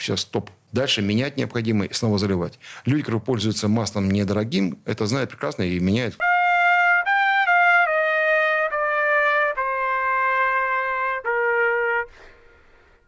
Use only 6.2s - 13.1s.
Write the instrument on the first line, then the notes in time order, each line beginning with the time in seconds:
trumpet
6.20 F5
7.05 G5
7.46 F5
7.86 D#5
8.70 D5
9.56 C5
11.24 A#4